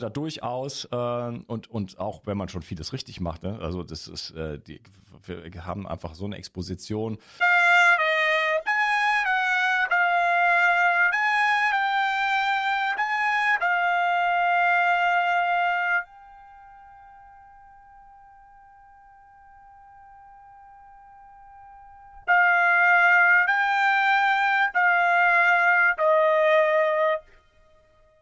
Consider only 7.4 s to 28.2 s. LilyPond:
\new Staff \with { instrumentName = "trumpet" } { \time 4/4 \tempo 4 = 97 f''4 dis''4 gis''4 fis''4 | f''2 gis''4 g''4~ | g''4 gis''4 f''2~ | f''2 g''2~ |
g''1~ | g''1 | f''2 g''2 | f''2 dis''2 | }